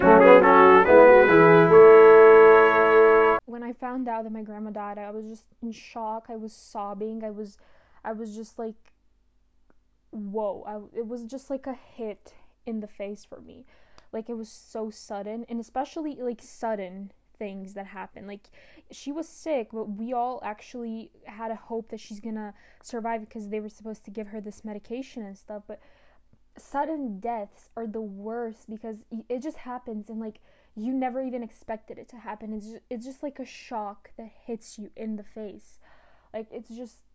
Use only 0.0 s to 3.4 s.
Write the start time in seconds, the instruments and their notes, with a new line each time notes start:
0.00 tuba F#3, trombone A3, horn C#4, trumpet F#4
0.19 trombone B3, trumpet G#4
0.41 trombone C#4, horn F#4, trumpet A4
0.84 tuba G#3, trombone B3, horn E4, trumpet B4
1.08 horn F#4
1.28 tuba E3, trombone E4, horn G#4
1.68 tuba A3, horn A4, trumpet C#5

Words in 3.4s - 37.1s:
when I found out that my grandma died, I was just in shock. I was sobbing. I was, I was just like, whoa! I, it was just like a hit in the face for me. Like it was so sudden, and especially like sudden things that happen. Like she was sick, but we all actually had a hope that she's gonna survive because they were supposed to give her this medication and stuff. But sudden deaths are the worst because it just happens and like you never even expected it to happen. It's just, it's just like a shock that hits you in the face. Like it's just